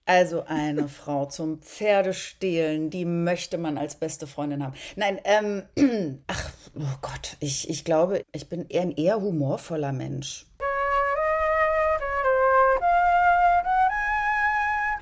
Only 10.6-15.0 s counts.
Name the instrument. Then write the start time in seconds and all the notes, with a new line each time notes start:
flute
10.60 C#5
11.15 D#5
11.99 C#5
12.23 C5
12.80 F5
13.63 F#5
13.88 G#5